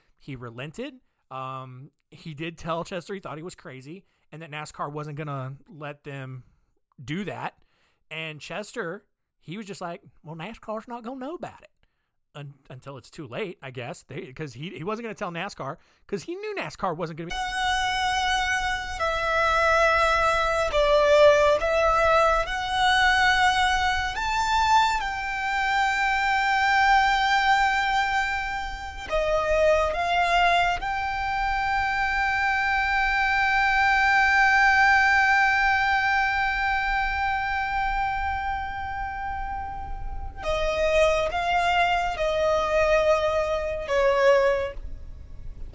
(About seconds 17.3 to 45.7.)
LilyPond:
\new Staff \with { instrumentName = "violin" } { \time 4/4 \tempo 4 = 70 fis''2 e''2 | d''4 e''4 fis''2 | a''4 g''2.~ | g''4.~ g''16 dis''4 f''4 g''16~ |
g''1~ | g''1~ | g''2. dis''4 | f''4 dis''2 cis''4 | }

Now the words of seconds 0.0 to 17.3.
he relented. Um, he did tell Chester he thought he was crazy and that NASCAR wasn't going to let them do that. And Chester he was just like, well, NASCAR's not going to know about it Un- until it's too late, I guess. Because he, he wasn't going to tell NASCAR because he knew NASCAR wasn't going to